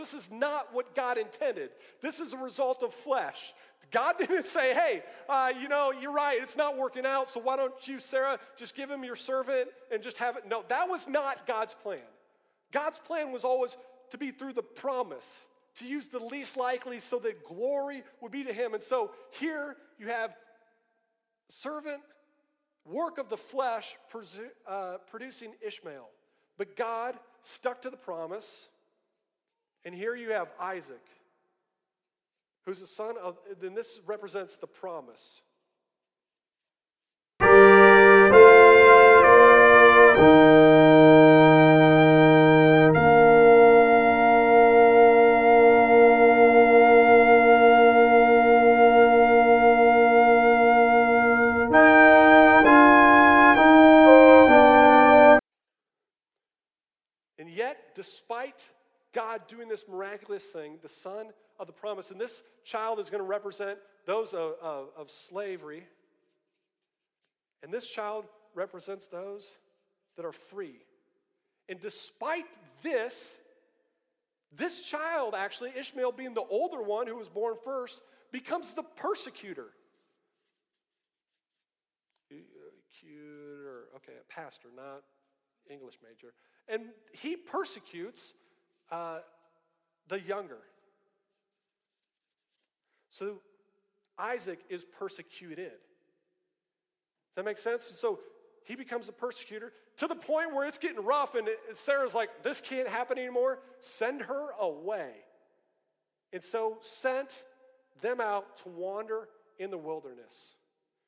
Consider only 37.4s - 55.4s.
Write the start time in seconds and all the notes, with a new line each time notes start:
37.40 G3 G4 A#4 D5
38.29 A3 F4 C5 F5
39.22 A#3 D5
39.71 A#4
40.14 D#3 D#4 G5
42.93 A#3 D4 F5
51.69 D#4 G5
52.62 D4 F4 G#5
53.55 D#4 G5
54.04 C5
54.47 B3 D4 D5